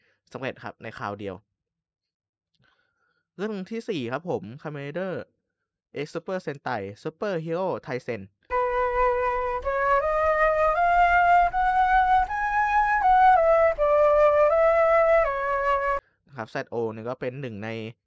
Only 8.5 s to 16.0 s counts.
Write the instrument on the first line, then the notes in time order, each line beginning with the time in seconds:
flute
8.50 B4
9.63 C#5
10.00 D#5
10.75 F5
11.50 F#5
12.28 G#5
13.02 F#5
13.35 E5
13.77 D5
14.49 E5
15.24 C#5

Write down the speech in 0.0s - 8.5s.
สำเร็จครับในคราวเดียว เรื่องที่สี่ครับผม Kamen Rider X Super Sentai Super Hero Taisen